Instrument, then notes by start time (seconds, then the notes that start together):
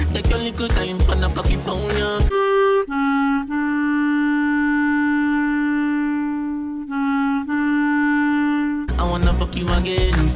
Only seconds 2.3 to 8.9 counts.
clarinet
2.30 G4
2.87 C#4
3.47 D4
6.87 C#4
7.45 D4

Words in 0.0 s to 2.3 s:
Take your little time for the cocky pound ya.